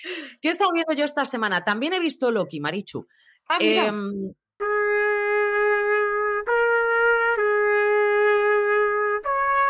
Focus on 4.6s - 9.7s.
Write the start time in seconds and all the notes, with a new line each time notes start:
4.60 G#4
6.47 A#4
7.37 G#4
9.24 C#5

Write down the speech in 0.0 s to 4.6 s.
¿Qué he estado viendo yo esta semana? También he visto Loki, Marichu. Ah. Em,